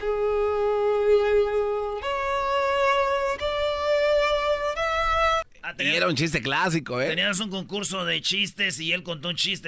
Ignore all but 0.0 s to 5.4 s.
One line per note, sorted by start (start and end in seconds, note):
0.00 2.01 G#4
2.01 3.38 C#5
3.39 4.75 D5
4.75 5.42 E5